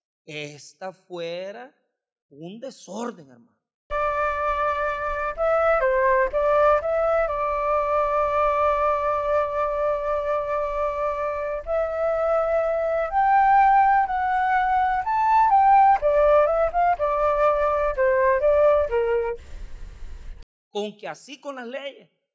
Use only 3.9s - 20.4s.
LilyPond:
\new Staff \with { instrumentName = "flute" } { \time 4/4 \tempo 4 = 124 d''2. e''4 | c''4 d''4 e''4 d''4~ | d''1~ | d''1 |
e''2. g''4~ | g''4 fis''2 a''4 | g''4 d''4 e''8 f''8 d''4~ | d''4 c''4 d''4 ais'4 | }